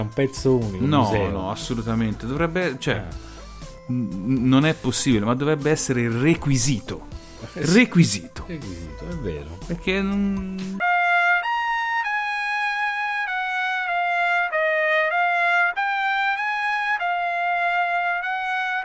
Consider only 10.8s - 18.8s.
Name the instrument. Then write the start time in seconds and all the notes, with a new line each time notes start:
trumpet
10.80 F5
11.42 A#5
12.03 G#5
13.27 F#5
13.88 F5
14.51 D#5
15.10 F5
15.75 G5
16.36 G#5
16.99 F5
18.22 F#5